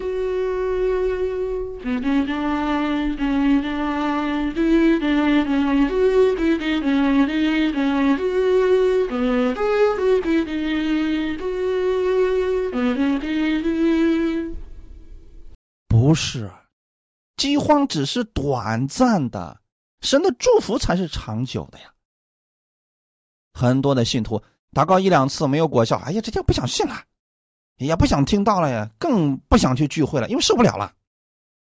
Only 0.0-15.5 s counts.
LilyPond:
\new Staff \with { instrumentName = "viola" } { \time 4/4 \tempo 4 = 132 fis'1 | b8 cis'8 d'2 cis'4 | d'2 e'4 d'4 | cis'4 fis'4 e'8 dis'8 cis'4 |
dis'4 cis'4 fis'2 | b4 gis'4 fis'8 e'8 dis'4~ | dis'4 fis'2. | b8 cis'8 dis'4 e'2 | }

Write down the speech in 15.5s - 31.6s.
不是，饥荒只是短暂的，神的祝福才是长久的呀。很多的信徒祷告一两次没有果效，哎呀，这就不想信了，也不想听到了呀，更不想去聚会了，因为受不了了。